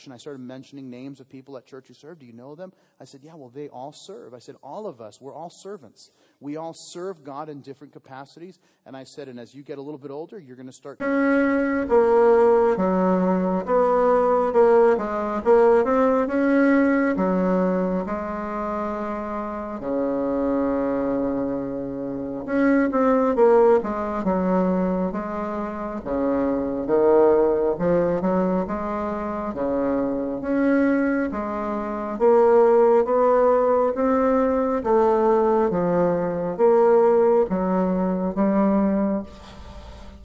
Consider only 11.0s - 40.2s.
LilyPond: \new Staff \with { instrumentName = "bassoon" } { \time 4/4 \tempo 4 = 68 cis'4 ais4 fis4 b4 | ais8 gis8 ais8 c'8 cis'4 fis4 | gis2 cis2~ | cis4 cis'8 c'8 ais8 gis8 fis4 |
gis4 cis4 dis4 f8 fis8 | gis4 cis4 cis'4 gis4 | ais4 b4 c'4 a4 | f4 ais4 fis4 g4 | }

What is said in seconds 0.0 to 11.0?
And I started mentioning names of people at church who serve. Do you know them? I said, yeah, well, they all serve. I said, all of us, we're all servants. We all serve God in different capacities. And I said, and as you get a little bit older, you're going to start